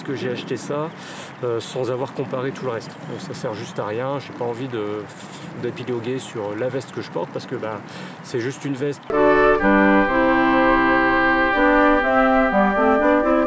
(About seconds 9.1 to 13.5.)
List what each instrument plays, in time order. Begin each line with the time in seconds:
9.10 bassoon D3, clarinet F#4, oboe A4, flute D5
9.58 bassoon G3, clarinet D4, oboe G4, flute B4
10.06 bassoon C3, clarinet E4, flute C5
11.52 bassoon B3, clarinet D4, flute D5
12.00 clarinet C4, bassoon C4, flute E5
12.48 bassoon G3, clarinet B3, flute D5
12.75 bassoon A3, clarinet C4
12.98 bassoon B3, clarinet D4
13.22 bassoon C4, clarinet E4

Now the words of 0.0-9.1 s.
que j'ai acheté ça euh, sans avoir comparé tout le reste. ça sert juste à rien, j'ai pas envie d'épiloguer sur la veste que je porte parce que bah, c'est juste une veste